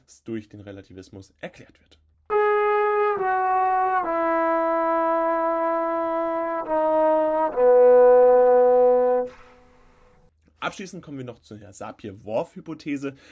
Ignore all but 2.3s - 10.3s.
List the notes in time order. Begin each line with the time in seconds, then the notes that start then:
2.30 G#4
3.17 F#4
4.04 E4
6.65 D#4
7.53 B3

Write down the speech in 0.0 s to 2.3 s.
durch den Relativismus erklärt wird.